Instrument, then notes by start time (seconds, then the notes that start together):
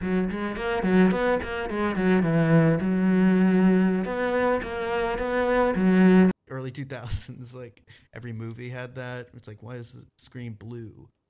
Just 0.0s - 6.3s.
cello
0.01 F#3
0.30 G#3
0.56 A#3
0.83 F#3
1.11 B3
1.42 A#3
1.69 G#3
1.95 F#3
2.22 E3
2.80 F#3
4.04 B3
4.62 A#3
5.18 B3
5.75 F#3